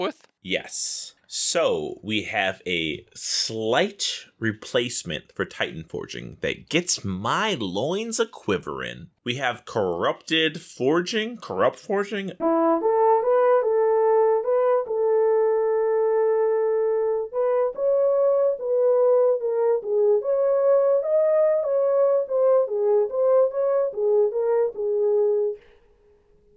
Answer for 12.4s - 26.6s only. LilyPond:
\new Staff \with { instrumentName = "horn" } { \time 4/4 \tempo 4 = 146 e'4 a'4 b'4 a'4~ | a'4 b'4 a'2~ | a'1 | b'4 cis''2 b'4~ |
b'4 ais'4 gis'4 cis''4~ | cis''4 dis''4. cis''4. | c''4 gis'4 c''4 cis''4 | gis'4 ais'4 gis'2 | }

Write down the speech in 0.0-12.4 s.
with? Yes. So we have a slight replacement for Titan Forging that gets my loins a quivering. We have corrupted forging, corrupt forging,